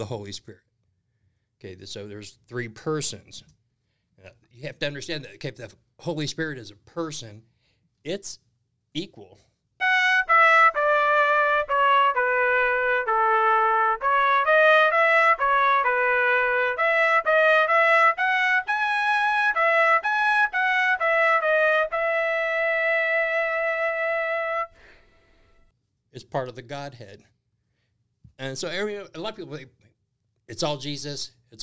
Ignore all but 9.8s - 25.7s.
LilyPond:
\new Staff \with { instrumentName = "trumpet" } { \time 4/4 \tempo 4 = 129 fis''4 e''4 d''2 | cis''4 b'2 a'4~ | a'4 cis''4 dis''4 e''4 | cis''4 b'2 e''4 |
dis''4 e''4 fis''4 gis''4~ | gis''4 e''4 gis''4 fis''4 | e''4 dis''4 e''2~ | e''1 | }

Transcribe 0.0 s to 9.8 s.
Holy Spirit. Okay, so there's three persons. Uh, you have to understand that okay, the Holy Spirit is a person, it's equal.